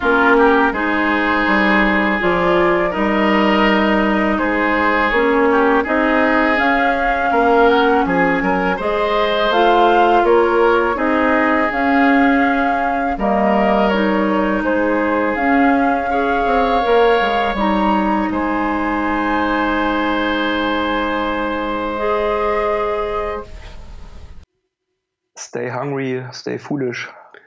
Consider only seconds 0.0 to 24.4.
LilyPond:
<<
  \new Staff \with { instrumentName = "flute" } { \time 4/4 \tempo 4 = 82 ais'4 c''2 d''4 | dis''2 c''4 cis''4 | dis''4 f''4. fis''8 gis''4 | dis''4 f''4 cis''4 dis''4 |
f''2 dis''4 cis''4 | c''4 f''2. | ais''4 gis''2.~ | gis''2 dis''2 | }
  \new Staff \with { instrumentName = "oboe" } { \time 4/4 f'8 g'8 gis'2. | ais'2 gis'4. g'8 | gis'2 ais'4 gis'8 ais'8 | c''2 ais'4 gis'4~ |
gis'2 ais'2 | gis'2 cis''2~ | cis''4 c''2.~ | c''1 | }
  \new Staff \with { instrumentName = "clarinet" } { \time 4/4 cis'4 dis'2 f'4 | dis'2. cis'4 | dis'4 cis'2. | gis'4 f'2 dis'4 |
cis'2 ais4 dis'4~ | dis'4 cis'4 gis'4 ais'4 | dis'1~ | dis'2 gis'2 | }
  \new Staff \with { instrumentName = "bassoon" } { \time 4/4 ais4 gis4 g4 f4 | g2 gis4 ais4 | c'4 cis'4 ais4 f8 fis8 | gis4 a4 ais4 c'4 |
cis'2 g2 | gis4 cis'4. c'8 ais8 gis8 | g4 gis2.~ | gis1 | }
>>